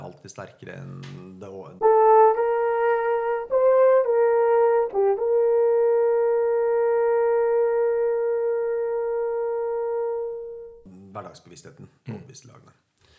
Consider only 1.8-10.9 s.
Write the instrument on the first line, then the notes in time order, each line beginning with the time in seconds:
horn
1.81 A4
2.35 A#4
3.50 C5
4.04 A#4
4.93 G4
5.17 A#4